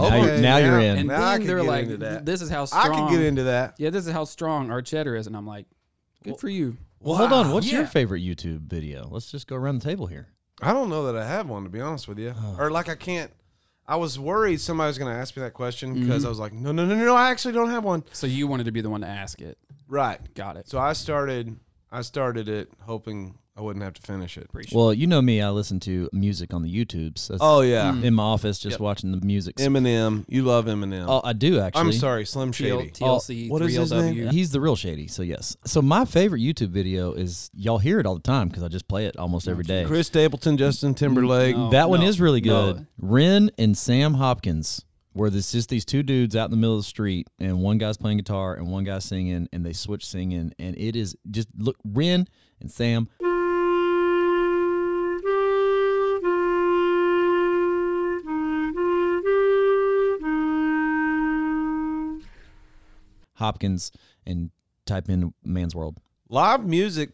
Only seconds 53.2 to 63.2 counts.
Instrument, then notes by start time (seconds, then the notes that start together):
clarinet
53.20 F4
55.22 G4
56.21 F4
58.22 D#4
58.73 F4
59.22 G4
60.19 D#4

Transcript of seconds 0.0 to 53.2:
now you're- now you're in. And Now then they're like, "This is how strong." I can get into that. Yeah, this is how strong our cheddar is, and I'm like, "Good for you." Well, hold on. What's Yeah. your favorite YouTube video? Let's just go around the table here. I don't know that I have one to be honest with you, Oh. or like I can't. I was worried somebody was going to ask me that question because Mm-hmm. I was like, no, no, no, no, no, I actually don't have one. So you wanted to be the one to ask it. Right. Got it. So I started. I started it hoping I wouldn't have to finish it. Appreciate Well, you know me. I listen to music on the YouTubes. That's Oh yeah, mm. in my office, just Yep. watching the music. Eminem. You love Eminem. Oh, I do actually. I'm sorry, Slim Shady. TLC, oh, what is his 3LW. He's the real shady. So yes. So my favorite YouTube video is y'all hear it all the time because I just play it almost every day. Chris Stapleton, Justin mm, Timberlake. No. that one is really good. no. Ren and Sam Hopkins, where there's just these two dudes out in the middle of the street, and one guy's playing guitar and one guy's singing, and they switch singing, and it is just look Ren and Sam